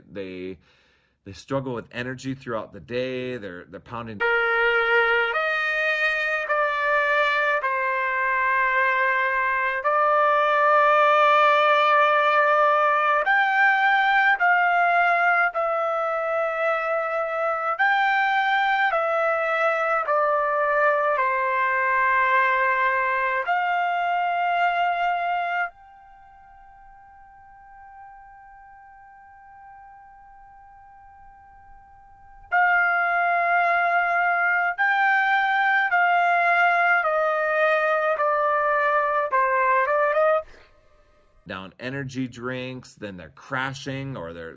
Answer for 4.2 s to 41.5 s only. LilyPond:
\new Staff \with { instrumentName = "trumpet" } { \time 4/4 \tempo 4 = 53 ais'4 dis''4 d''4 c''4~ | c''4 d''2. | g''4 f''4 e''2 | g''4 e''4 d''4 c''4~ |
c''4 f''2 g''4~ | g''1~ | g''4 f''2 g''4 | f''4 dis''4 d''4 c''8 d''16 dis''16 | }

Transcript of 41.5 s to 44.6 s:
down energy drinks, then they're crashing or they're